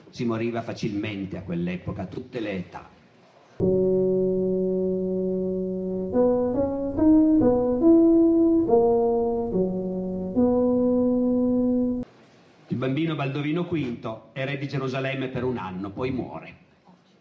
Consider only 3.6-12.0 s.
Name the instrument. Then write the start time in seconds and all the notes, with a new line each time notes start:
tuba
3.60 F#3
6.13 B3
6.54 C#4
6.97 D#4
7.40 B3
7.81 E4
8.67 A#3
9.52 F#3
10.35 B3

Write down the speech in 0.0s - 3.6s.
si moriva facilmente a quell'epoca, a tutte le età.